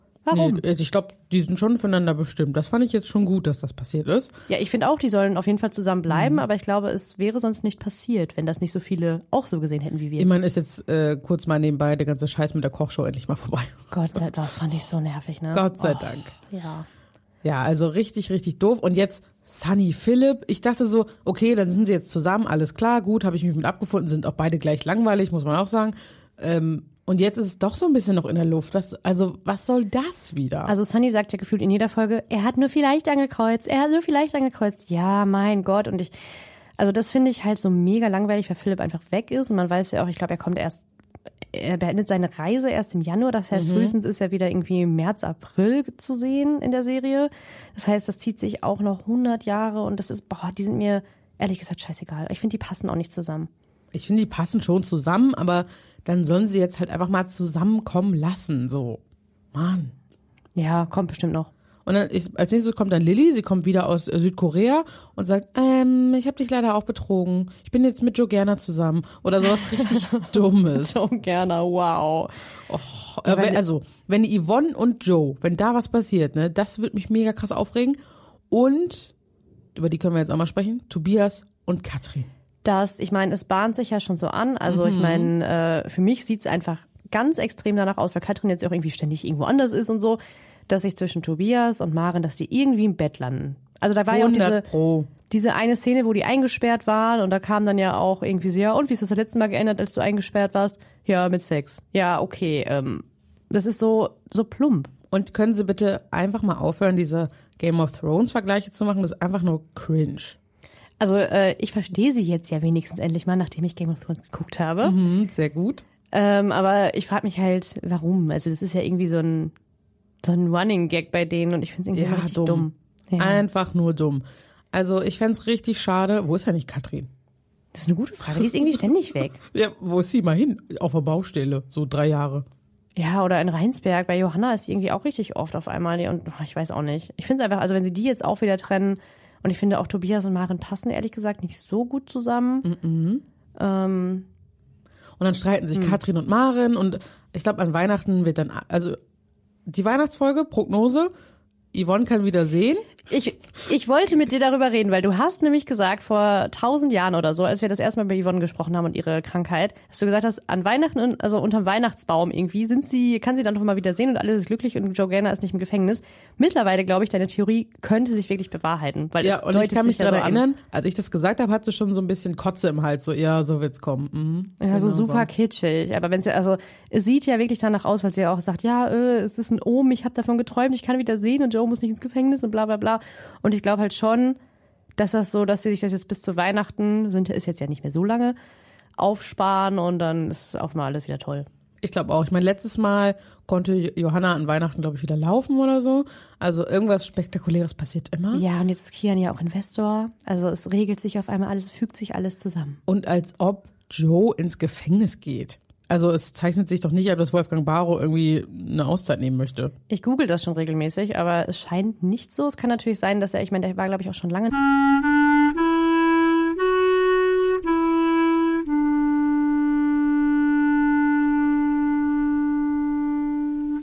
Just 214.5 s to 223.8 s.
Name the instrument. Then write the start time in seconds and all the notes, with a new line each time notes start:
clarinet
214.51 C#4
215.01 D4
215.53 E4
216.55 F#4
217.63 E4
218.63 D4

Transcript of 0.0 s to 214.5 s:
Warum? Nee, also ich glaube, die sind schon füreinander bestimmt. Das fand ich jetzt schon gut, dass das passiert ist. Ja, ich finde auch, die sollen auf jeden Fall zusammen bleiben, aber ich glaube, es wäre sonst nicht passiert, wenn das nicht so viele auch so gesehen hätten wie wir. Ich meine, ist jetzt äh, kurz mal nebenbei der ganze Scheiß mit der Kochshow endlich mal vorbei. Gott sei Dank, das fand ich so nervig, ne? Gott sei Oh, Dank. Ja. Ja, also richtig, richtig doof. Und jetzt Sunny Philipp. Ich dachte so, okay, dann sind sie jetzt zusammen, alles klar, gut, habe ich mich mit abgefunden, sind auch beide gleich langweilig, muss man auch sagen. Ähm, und jetzt ist es doch so ein bisschen noch in der Luft. Was, also, was soll das wieder? Also Sunny sagt ja gefühlt in jeder Folge, er hat nur vielleicht angekreuzt, er hat nur vielleicht angekreuzt. Ja, mein Gott. Und ich, also das finde ich halt so mega langweilig, weil Philipp einfach weg ist. Und man weiß ja auch, ich glaube, er kommt erst, er beendet seine Reise erst im Januar. Das heißt, frühestens ist er wieder irgendwie im März, April zu sehen in der Serie. Das heißt, das zieht sich auch noch 100 Jahre und das ist, boah, die sind mir ehrlich gesagt scheißegal. Ich finde, die passen auch nicht zusammen. ich finde, die passen schon zusammen, aber dann sollen sie jetzt halt einfach mal zusammenkommen lassen, so. Mann. Ja, kommt bestimmt noch. Und dann ist, als nächstes kommt dann Lilly, sie kommt wieder aus äh, Südkorea und sagt, ähm, ich habe dich leider auch betrogen. Ich bin jetzt mit Joe Gerner zusammen. Oder sowas richtig Dummes. So gerne, wow. Äh, wenn, also, wenn die Yvonne und Joe, wenn da was passiert, ne, das wird mich mega krass aufregen. Und, über die können wir jetzt auch mal sprechen, Tobias und Katrin. das, ich meine, es bahnt sich ja schon so an. Also ich meine, äh, für mich sieht's einfach ganz extrem danach aus, weil Katrin jetzt auch irgendwie ständig irgendwo anders ist und so, dass sich zwischen Tobias und Maren, dass die irgendwie im Bett landen. Also da war ja auch 100 diese, pro. diese eine Szene, wo die eingesperrt waren und da kam dann ja auch irgendwie so, ja, und wie ist das das letzte Mal geändert, als du eingesperrt warst? Ja, mit Sex. Ja, okay, ähm, das ist so, so plump. Und können Sie bitte einfach mal aufhören, diese Game of Thrones Vergleiche zu machen? Das ist einfach nur cringe. Also äh, ich verstehe sie jetzt ja wenigstens endlich mal, nachdem ich Game of Thrones geguckt habe. Hm, sehr gut. Ähm, aber ich frage mich halt, warum? Also das ist ja irgendwie so ein so ein Running Gag bei denen und ich finde es irgendwie Ja, richtig dumm. dumm. Ja. Einfach nur dumm. Also ich fänd's richtig schade. Wo ist ja nicht Katrin? Das ist eine gute Frage. Die ist irgendwie ständig weg. Ja, wo ist sie mal hin? Auf der Baustelle, so drei Jahre. Ja, oder in Rheinsberg. Bei Johanna ist sie irgendwie auch richtig oft auf einmal. Und ach, ich weiß auch nicht. Ich finde es einfach, also wenn sie die jetzt auch wieder trennen, und ich finde auch Tobias und Maren passen ehrlich gesagt nicht so gut zusammen. Ähm, Und dann streiten sich Katrin und Maren und ich glaube an Weihnachten wird dann, also die Weihnachtsfolge, Prognose, Yvonne kann wieder sehen. Ich, ich wollte mit dir darüber reden, weil du hast nämlich gesagt, vor tausend Jahren oder so, als wir das erste Mal bei Yvonne gesprochen haben und ihre Krankheit, dass du gesagt hast, an Weihnachten, und- also unterm Weihnachtsbaum irgendwie, sind sie, kann sie dann doch mal wieder sehen und alles ist glücklich und Joe Gaynor ist nicht im Gefängnis. Mittlerweile glaube ich, deine Theorie könnte sich wirklich bewahrheiten, weil Ja, und ich kann mich daran so erinnern, als ich das gesagt habe, hat sie schon so ein bisschen Kotze im Hals, so, ja, so wird's kommen. Mhm. Ja, so Genau super kitschig. Aber wenn sie, also es sieht ja wirklich danach aus, weil sie ja auch sagt, ja, äh, es ist ein Ohm, ich habe davon geträumt, ich kann wieder sehen und Joe muss nicht ins Gefängnis und bla bla bla. Und ich glaube halt schon, dass das so, dass sie sich das jetzt bis zu Weihnachten, sind ist jetzt ja nicht mehr so lange, aufsparen und dann ist auch mal alles wieder toll. Ich glaube auch. Ich meine, letztes Mal konnte Johanna an Weihnachten, glaube ich, wieder laufen oder so. Also irgendwas Spektakuläres passiert immer. Ja, und jetzt ist Kian ja auch Investor. Also es regelt sich auf einmal alles, fügt sich alles zusammen. Und als ob Joe ins Gefängnis geht. Also es zeichnet sich doch nicht ab, dass Wolfgang Barrow irgendwie eine Auszeit nehmen möchte. Ich google das schon regelmäßig, aber es scheint nicht so. Es kann natürlich sein, dass er, ich meine, der war, glaube ich, auch schon lange